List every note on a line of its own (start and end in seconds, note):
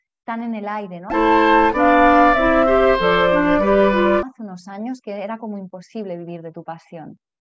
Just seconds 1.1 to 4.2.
1.10 1.72 A3
1.10 1.73 E4
1.10 1.73 C5
1.10 1.72 A5
1.72 2.34 B3
1.72 2.35 D4
1.72 2.66 D5
1.72 2.34 F5
2.34 2.96 C4
2.34 2.66 E4
2.34 2.96 E5
2.66 2.98 G4
2.66 3.59 C5
2.99 3.58 F3
2.99 3.30 A4
2.99 4.23 D5
3.31 3.62 D4
3.58 4.20 G3
3.58 3.92 G4
3.58 4.22 B4
3.92 4.23 F4